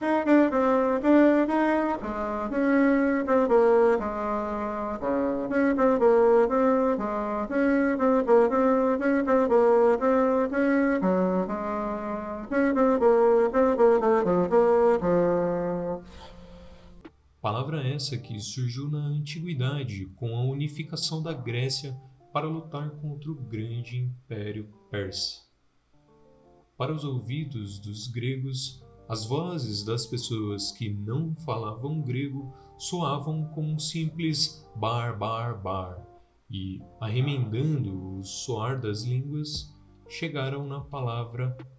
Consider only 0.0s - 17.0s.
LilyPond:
\new Staff \with { instrumentName = "bassoon" } { \time 4/4 \tempo 4 = 120 dis'8 d'8 c'4 d'4 dis'4 | gis4 cis'4. c'8 ais4 | gis2 cis4 cis'8 c'8 | ais4 c'4 gis4 cis'4 |
c'8 ais8 c'4 cis'8 c'8 ais4 | c'4 cis'4 fis4 gis4~ | gis4 cis'8 c'8 ais4 c'8 ais8 | a8 f8 ais4 f2 | }